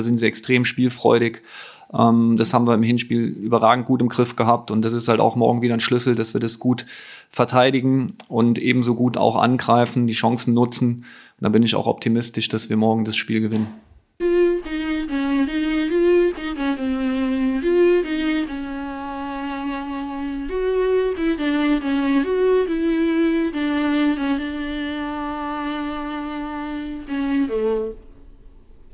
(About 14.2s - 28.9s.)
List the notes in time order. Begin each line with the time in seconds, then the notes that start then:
14.20 F4
14.65 D#4
15.08 C#4
15.47 D#4
15.89 F4
16.37 D#4
16.56 C#4
16.76 C4
17.62 F4
18.03 D#4
18.47 C#4
20.49 F#4
21.17 E4
21.38 D4
21.81 C#4
22.24 F#4
22.67 E4
23.53 D4
24.17 C#4
24.38 D4
27.08 C#4
27.48 A3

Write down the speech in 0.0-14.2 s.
Da sind sie extrem spielfreudig. Ähm, das haben wir im Hinspiel überragend gut im Griff gehabt und das ist halt auch morgen wieder ein Schlüssel, dass wir das gut verteidigen und ebenso gut auch angreifen, die Chancen nutzen. Und da bin ich auch optimistisch, dass wir morgen das Spiel gewinnen.